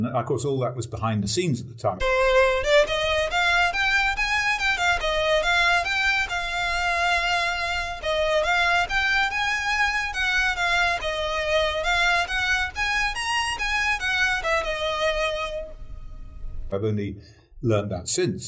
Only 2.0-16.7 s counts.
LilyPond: \new Staff \with { instrumentName = "violin" } { \time 4/4 \tempo 4 = 140 c''4. d''8 dis''4 f''4 | g''4 gis''4 g''8 f''8 dis''4 | f''4 g''4 f''2~ | f''2 dis''4 f''4 |
g''4 gis''2 fis''4 | f''4 dis''2 f''4 | fis''4 gis''4 ais''4 gis''4 | fis''4 e''8 dis''2~ dis''8 | }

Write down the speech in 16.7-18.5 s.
I've only learned that since.